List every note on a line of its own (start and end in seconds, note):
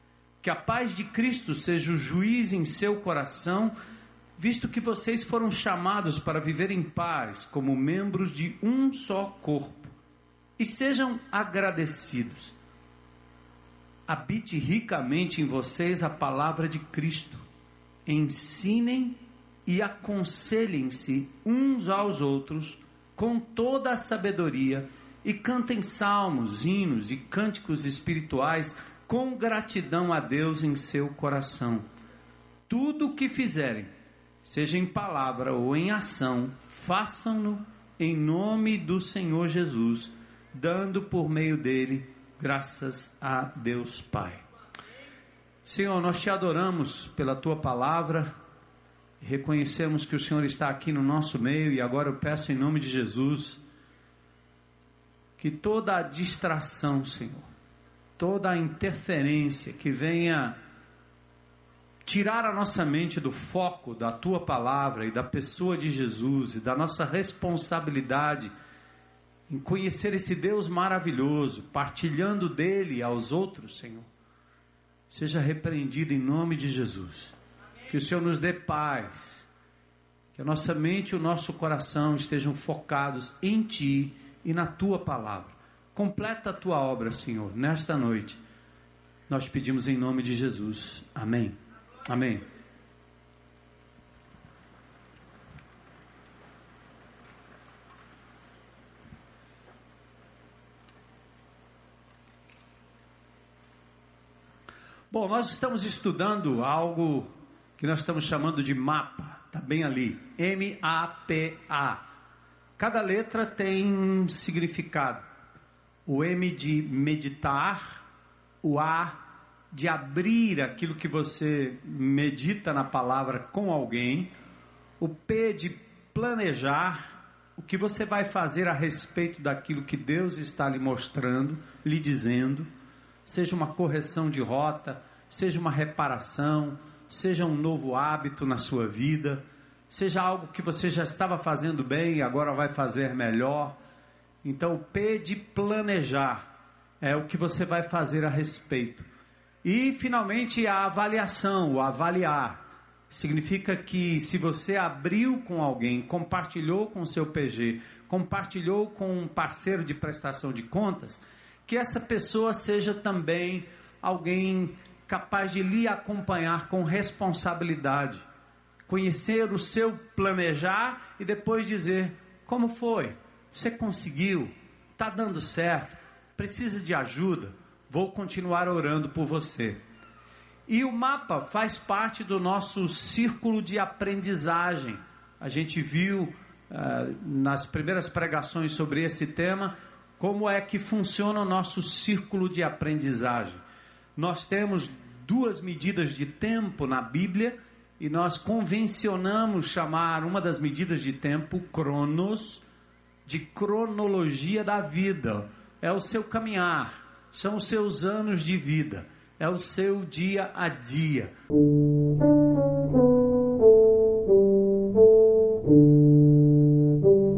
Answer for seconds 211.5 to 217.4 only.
211.50 212.19 D3
212.20 212.54 D4
212.54 212.88 C#4
212.93 213.59 B3
213.59 214.27 A3
214.27 214.94 G3
214.94 215.63 A3
215.66 217.02 D3
217.02 217.37 G3